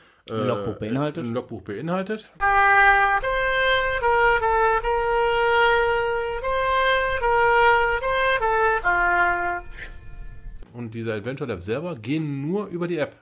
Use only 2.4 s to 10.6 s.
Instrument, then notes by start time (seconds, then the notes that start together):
oboe
2.40 G4
3.22 C5
4.01 A#4
4.40 A4
4.83 A#4
6.42 C5
7.21 A#4
8.01 C5
8.40 A4
8.83 F4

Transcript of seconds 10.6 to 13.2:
Und diese Adventure Labs selber gehen nur über die App.